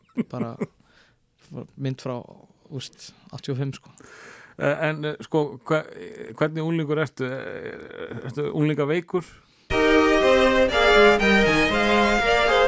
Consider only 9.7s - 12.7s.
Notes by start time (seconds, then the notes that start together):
9.70 D#4 G4 A#4 D#5
10.21 C4 C5
10.68 A#3 G#4 D5 F5
10.94 G#3
11.19 G3 A#4 D#5 G5
11.45 D#3 G#5
11.69 G#3 C5 F5
12.18 A#3 A#4
12.25 D5
12.46 G#4 C5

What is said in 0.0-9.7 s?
bara mynd frá úst, 85 sko Eh, En eh, sko, hva, hvernig unglingur ertu? Eh, Ertu unglinga veikur?